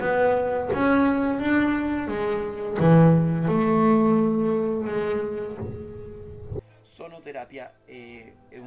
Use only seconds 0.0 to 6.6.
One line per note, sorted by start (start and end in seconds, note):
0.00 0.70 B3
0.73 1.39 C#4
1.39 2.07 D4
2.07 2.77 G#3
2.79 3.48 E3
3.48 4.87 A3
4.87 5.57 G#3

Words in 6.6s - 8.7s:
sonoterapia, eh,